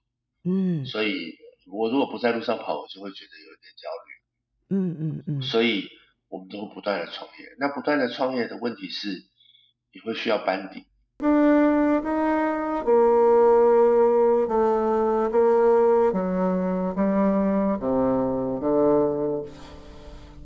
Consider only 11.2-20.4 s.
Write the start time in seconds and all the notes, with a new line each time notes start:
11.20 D4
12.03 D#4
12.84 A#3
14.47 A3
15.31 A#3
16.12 F#3
16.95 G3
17.79 C3
18.60 D3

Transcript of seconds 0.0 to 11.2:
嗯，所以我如果不在路上跑，我就会觉得有点焦虑。嗯嗯嗯，所以我们都会不断的创业。那不断的创业的问题是，你会需要班底，